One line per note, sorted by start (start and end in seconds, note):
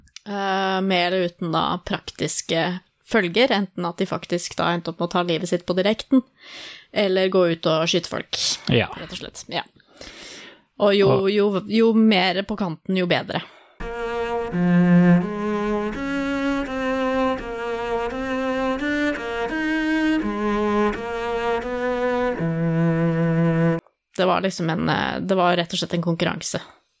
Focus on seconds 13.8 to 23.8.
13.80 14.51 A#3
14.52 15.21 F3
15.21 15.93 G#3
15.94 16.66 C#4
16.66 17.37 C4
17.39 18.11 A#3
18.11 18.79 C4
18.79 19.15 D4
19.16 19.49 A#3
19.49 20.20 D#4
20.22 20.93 G#3
20.94 21.62 A#3
21.62 22.33 B3
22.39 23.79 E3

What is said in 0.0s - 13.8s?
Uh, med eller uten da praktiske følger, enten at de faktisk da endte opp med å ta livet sitt på direkten, eller gå ut og skyte folk, Ja. rett og slett. Ja. Og jo, jo, jo mer på kanten, jo bedre.